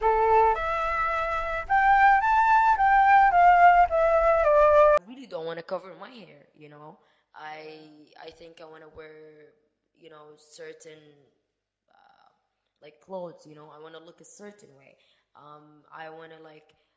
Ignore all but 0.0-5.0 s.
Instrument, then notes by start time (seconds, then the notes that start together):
flute
0.01 A4
0.55 E5
1.68 G5
2.20 A5
2.77 G5
3.31 F5
3.89 E5
4.44 D5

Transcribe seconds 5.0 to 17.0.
really don't want to cover my hair. You know, I I think I want to wear you know certain uh, like clothes. You know, I want to look a certain way. Um, I want to like